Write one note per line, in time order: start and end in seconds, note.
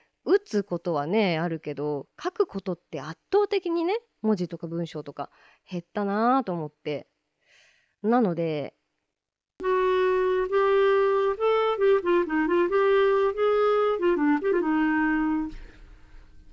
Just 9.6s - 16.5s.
9.60 10.47 F#4
10.49 11.36 G4
11.37 11.78 A4
11.78 12.00 G4
12.02 12.24 F4
12.26 12.47 D#4
12.47 12.68 F4
12.69 13.34 G4
13.34 13.99 G#4
13.99 14.16 F4
14.16 14.38 D4
14.41 14.52 G4
14.52 14.61 F4
14.61 15.48 D#4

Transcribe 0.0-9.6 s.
打つことはね、あるけど、書くことって圧倒的にね、文字とか文章とか減ったなぁと思って。なので、